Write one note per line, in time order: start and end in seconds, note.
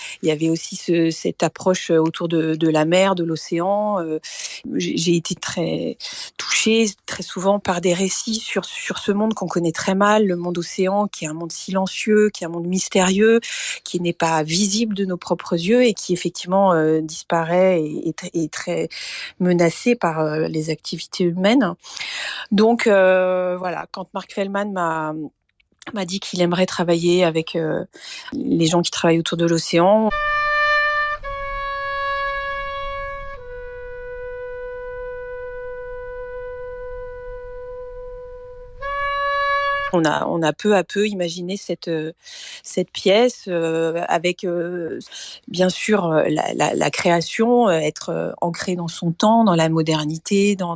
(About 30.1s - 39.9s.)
30.10 31.17 D5
31.23 33.37 C#5
33.37 38.80 B4
38.80 39.89 C#5